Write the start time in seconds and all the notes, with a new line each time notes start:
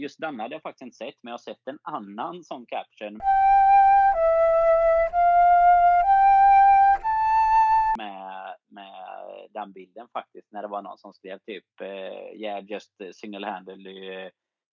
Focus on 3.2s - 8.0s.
3.20 G5
4.14 E5
5.11 F5
6.02 G5
7.02 A5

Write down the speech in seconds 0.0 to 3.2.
Just den hade jag faktiskt inte sett, men jag har sett en annan sån caption